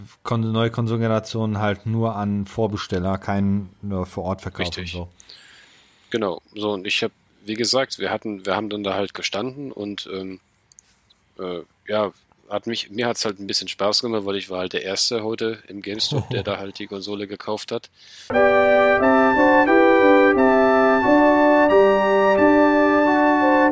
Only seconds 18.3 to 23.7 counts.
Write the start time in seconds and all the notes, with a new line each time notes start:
18.30 B3 G4 D5 G5
18.98 C4 E5 A5
19.35 D4 F#4 C5
19.66 E4 G4 B4 G5
20.00 D4
20.35 C4 E5 A5
21.02 D4 F#4 D5
21.69 G3 G4 A#5
22.37 D4 A5
23.06 F#4
23.40 C5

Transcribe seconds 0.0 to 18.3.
kon neue Konsolengenerationen halt nur an Vorbesteller, kein nur vor Ort Verkauf Richtig. und so. Genau, so und ich habe, wie gesagt, wir hatten, wir haben dann da halt gestanden und ähm, äh, ja, hat mich, mir hat's halt ein bisschen Spaß gemacht, weil ich war halt der Erste heute im GameStop, der da halt die Konsole gekauft hat.